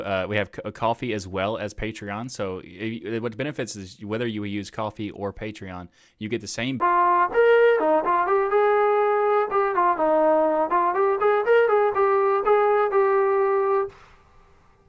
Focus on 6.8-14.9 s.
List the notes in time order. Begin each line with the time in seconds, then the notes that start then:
6.80 F4
7.33 A#4
7.79 D#4
8.04 F4
8.26 G4
8.50 G#4
9.51 G4
9.75 F4
9.97 D#4
10.70 F4
10.94 G4
11.20 G#4
11.45 A#4
11.68 G#4
11.94 G4
12.45 G#4
12.91 G4